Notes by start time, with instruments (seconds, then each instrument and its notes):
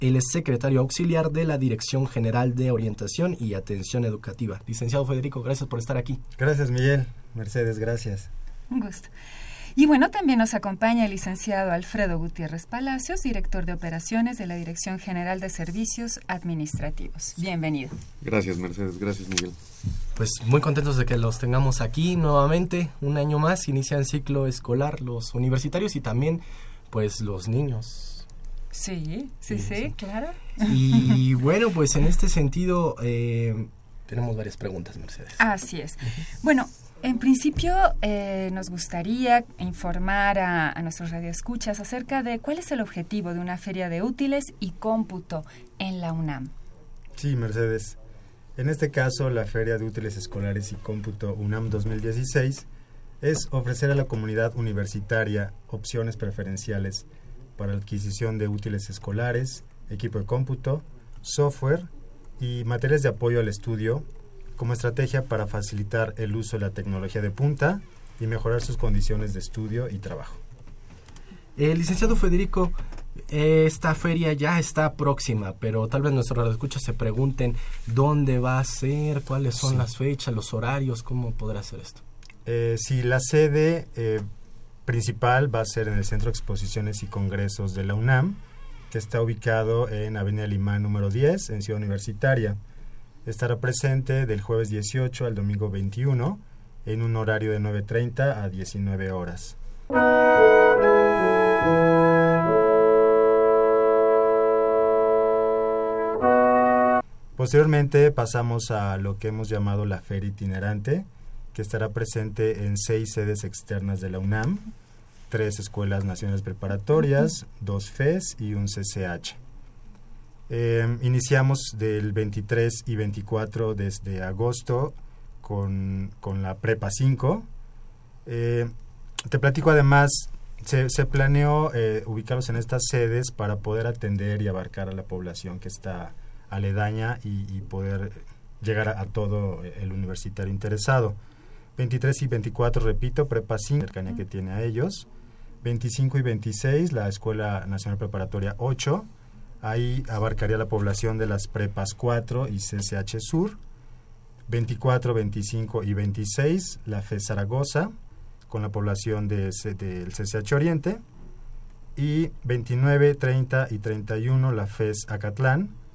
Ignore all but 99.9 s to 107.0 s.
99.90 tuba B3, trombone D#4, horn B4, trumpet F#5
100.36 tuba A3
100.77 tuba G#3, trombone E4, trumpet G#5
101.18 tuba F#3, horn A4
101.61 tuba E3, horn B4
102.44 tuba A3, horn C#5, trumpet A5
106.19 tuba B3, trombone F#4, horn D#5